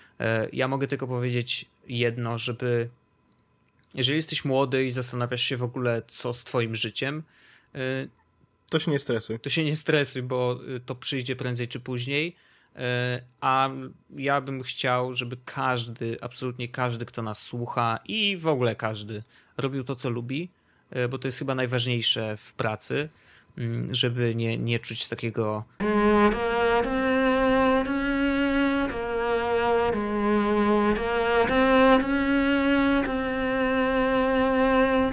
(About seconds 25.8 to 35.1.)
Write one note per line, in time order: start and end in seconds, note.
25.80 26.32 G#3
26.32 26.83 A#3
26.83 27.85 C4
27.85 28.89 C#4
28.89 29.93 A#3
29.93 30.96 G#3
30.96 31.48 A#3
31.48 32.00 C4
32.00 33.04 C#4
33.06 35.12 C4